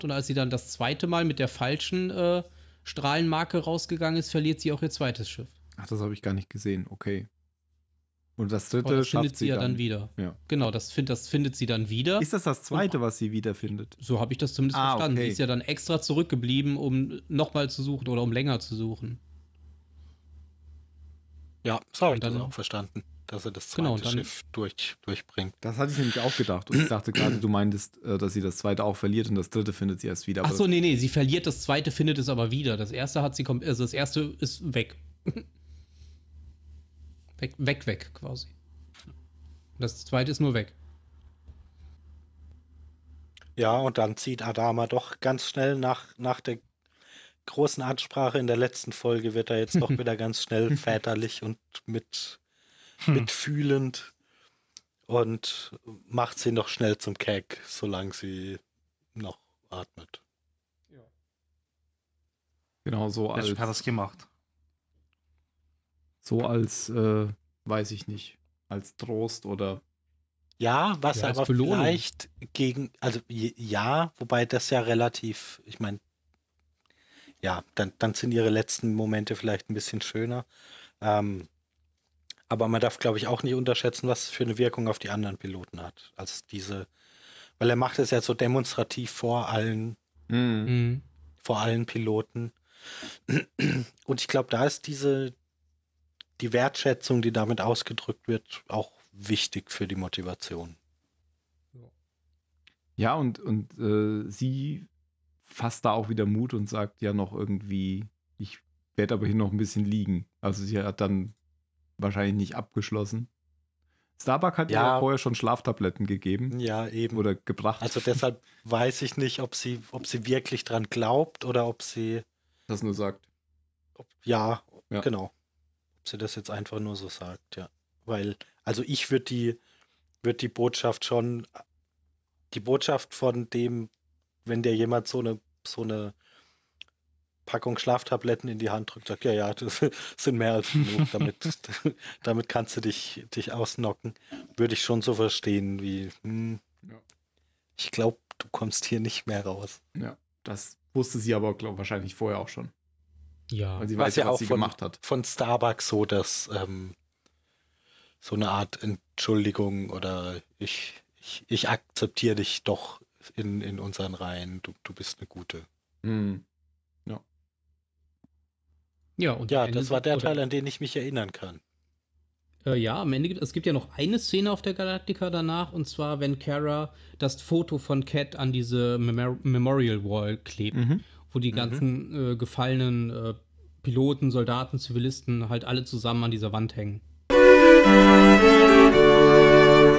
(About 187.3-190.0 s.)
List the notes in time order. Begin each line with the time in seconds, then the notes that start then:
187.30 D4 F#4 B4
187.60 E4
187.83 G3 D4 E5
188.38 A3 C#4 A4
188.67 G4
188.90 D3 A3 F#4 D5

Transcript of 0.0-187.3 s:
Und als sie dann das zweite Mal mit der falschen äh, Strahlenmarke rausgegangen ist, verliert sie auch ihr zweites Schiff. Ach, das habe ich gar nicht gesehen. Okay. Und das dritte Aber das schafft findet sie ja dann, wieder. Ja. Genau, das, find, das findet sie dann wieder. Ist das das zweite, was sie wiederfindet? So habe ich das zumindest Ah, verstanden. okay. Sie ist ja dann extra zurückgeblieben, um nochmal zu suchen oder um länger zu suchen. Ja, so habe ich Und dann- das auch verstanden, dass er das zweite Genau, dann- Schiff durch, durchbringt. Das hatte ich nämlich auch gedacht. Und ich dachte gerade, du meintest, äh, dass sie das zweite auch verliert und das dritte findet sie erst wieder. Ach so, nee, nee, sie verliert das zweite, findet es aber wieder. Das erste hat sie, also das erste ist weg. weg, weg, weg quasi. Das zweite ist nur weg. Ja, und dann zieht Adama doch ganz schnell nach, nach der großen Ansprache in der letzten Folge wird er jetzt doch wieder ganz schnell väterlich und mit, mitfühlend und macht sie noch schnell zum Keck, solange sie noch atmet. genau so als, hat das gemacht. so als, äh, weiß ich nicht, als Trost oder Ja, was Ja, aber Belohnung. vielleicht gegen, also ja, wobei das ja relativ, ich meine, ja, dann, dann sind ihre letzten Momente vielleicht ein bisschen schöner. Ähm, aber man darf, glaube ich, auch nicht unterschätzen, was es für eine Wirkung auf die anderen Piloten hat. Als diese, weil er macht es ja so demonstrativ vor allen, Mhm. Mhm. vor allen Piloten. Und ich glaube, da ist diese, die Wertschätzung, die damit ausgedrückt wird, auch wichtig für die Motivation. Ja, und, und äh, sie fasst da auch wieder Mut und sagt ja noch irgendwie, ich werde aber hier noch ein bisschen liegen. Also sie hat dann wahrscheinlich nicht abgeschlossen. Starbuck hat Ja. ja vorher schon Schlaftabletten gegeben Ja, eben. oder gebracht. Also deshalb weiß ich nicht, ob sie, ob sie wirklich dran glaubt oder ob sie, das nur sagt. ob, ja, Ja. genau. Ob sie das jetzt einfach nur so sagt, ja. Weil, also ich würde die, würde die Botschaft schon, die Botschaft von dem, wenn dir jemand so eine, so eine Packung Schlaftabletten in die Hand drückt, sagt, ja, ja, das sind mehr als genug, damit, damit kannst du dich, dich ausnocken, würde ich schon so verstehen, wie, hm, Ja. ich glaube, du kommst hier nicht mehr raus. Ja, das wusste sie aber, glaube wahrscheinlich vorher auch schon. Ja. Weil sie Was weiß ja, ja was auch sie von- gemacht hat. Von Starbucks so, dass ähm, so eine Art Entschuldigung oder ich, ich, ich akzeptiere dich doch in, in unseren Reihen, du, du bist eine gute. Mhm. Ja, und Ja, das war der Teil, an den ich mich erinnern kann. Äh, ja, am Ende gibt es gibt ja noch eine Szene auf der Galactica danach, und zwar, wenn Kara das Foto von Cat an diese Memor Memorial Wall klebt, Mhm. wo die ganzen äh, gefallenen äh, Piloten, Soldaten, Zivilisten halt alle zusammen an dieser Wand hängen.